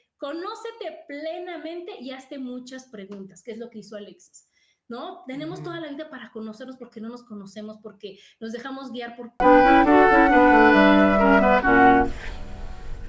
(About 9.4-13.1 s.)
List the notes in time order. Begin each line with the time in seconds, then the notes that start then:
9.40 B3 D4 B4 G5
9.62 C#4 E4
9.83 D4 F#4 A4 F#5
10.10 C#4 E4
10.27 B3 D4 B4
10.51 A3
10.72 G3 E5
11.18 C#4 A#4
11.38 B3 B4
11.61 A#2 C#4 F#4 F#5